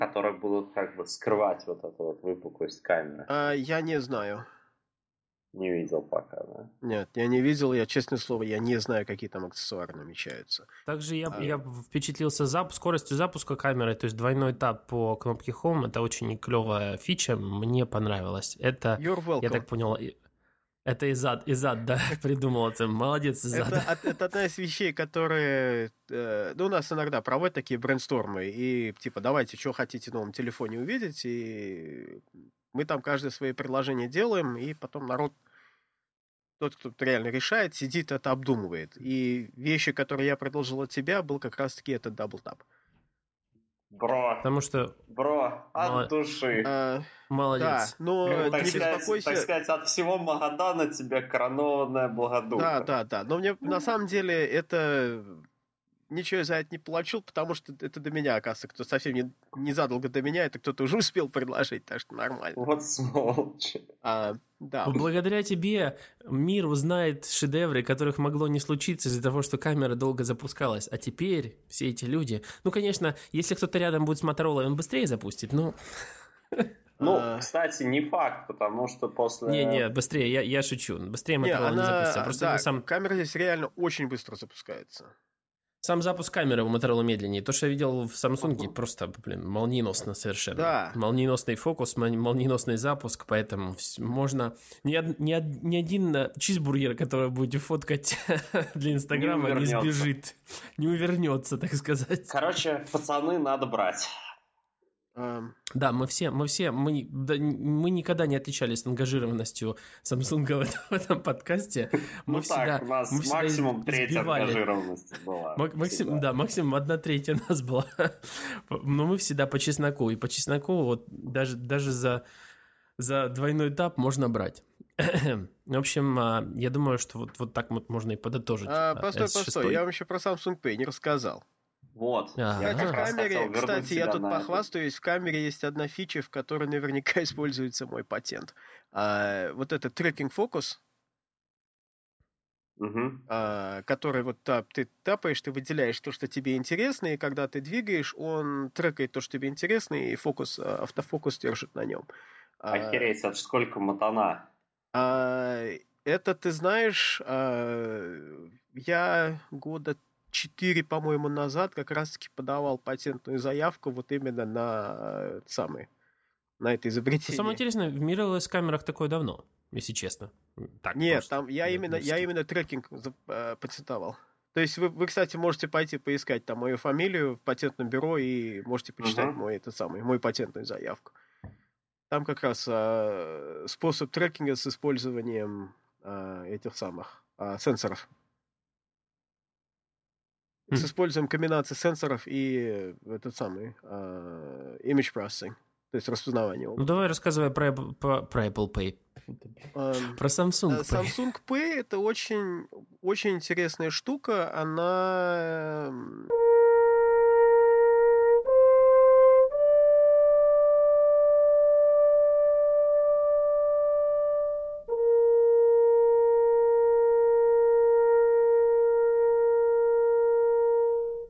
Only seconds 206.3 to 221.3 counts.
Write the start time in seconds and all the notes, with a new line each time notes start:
206.30 A#4
208.45 C5
209.50 D5
214.88 A#4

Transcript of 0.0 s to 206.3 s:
которые будут как бы скрывать вот эту вот выпуклость камеры? А, я не знаю. Не видел пока, да? Нет, я не видел, я, честное слово, я не знаю, какие там аксессуары намечаются. Также я, а... я впечатлился зап скоростью запуска камеры, то есть двойной тап по кнопке Home, это очень клевая фича, мне понравилось. Это, You're welcome. я так понял, Это Изад, Изад, да, придумал это. Молодец, Изад. Это, это одна из вещей, которые... Э, ну, у нас иногда проводят такие брейнстормы, и типа, давайте, что хотите в новом телефоне увидеть, и мы там каждое свои предложения делаем, и потом народ, тот, кто реально решает, сидит, это обдумывает. И вещи, которые я предложил от тебя, был как раз-таки этот double tap. Бро. Потому что... Бро, от Мол... души. А, Молодец. Да, но ну, так, не сказать, беспокойся. так сказать, от всего Магадана тебе огромная благодаруха. Да, да, да. Но мне на самом деле это ничего я за это не получил, потому что это до меня, оказывается, кто совсем не, не задолго до меня, это кто-то уже успел предложить, так что нормально. Вот сволочь. А, да. Благодаря тебе мир узнает шедевры, которых могло не случиться из-за того, что камера долго запускалась. А теперь все эти люди... Ну, конечно, если кто-то рядом будет с Моторолой, он быстрее запустит, но... Ну, а... кстати, не факт, потому что после... Не-не, быстрее, я, я шучу. Быстрее Motorola не, она... не запустится. Просто да, сам... камера здесь реально очень быстро запускается. Сам запуск камеры у Motorola медленнее. То, что я видел в Samsung, просто, блин, молниеносно совершенно. Да. Молниеносный фокус, молниеносный запуск, поэтому можно... Ни, ни, ни один чизбургер, который будете фоткать для Инстаграма, не, не сбежит. Не увернется, так сказать. Короче, пацаны, надо брать. Да, мы все, мы все, мы, да, мы никогда не отличались ангажированностью Samsung в этом, в этом подкасте. Мы ну всегда, так, у нас мы максимум треть ангажированности была. Максим, да, максимум одна треть у нас была. Но мы всегда по чесноку. И по чесноку вот даже, даже за, за двойной этап можно брать. В общем, а, я думаю, что вот, вот так вот можно и подытожить. А, а постой, постой, я вам еще про Samsung Pay не рассказал. Вот. А-а-а. Я в камере, кстати, я тут похвастаюсь, в камере есть одна фича, в которой наверняка используется мой патент. А, вот это трекинг фокус, угу. а, который вот тап, ты тапаешь, ты выделяешь то, что тебе интересно, и когда ты двигаешь, он трекает то, что тебе интересно, и фокус, а, автофокус держит на нем. Охереть, а, сколько мотана? А, это, ты знаешь, а, я года 4, по-моему, назад как раз-таки подавал патентную заявку вот именно на э, самый, на это изобретение. Самое интересное, в mirrorless камерах такое давно, если честно. Так Нет, просто. там я именно, я именно трекинг э, патентовал. То есть вы, вы, кстати, можете пойти поискать там мою фамилию в патентном бюро и можете почитать uh-huh. мой, это самый, мою патентную заявку. Там как раз э, способ трекинга с использованием э, этих самых э, сенсоров с использованием комбинации сенсоров и этот самый uh, image processing, то есть распознавание. Ну давай рассказывай про, про, про Apple Pay. Um, про Samsung Pay. Samsung Pay это очень, очень интересная штука. Она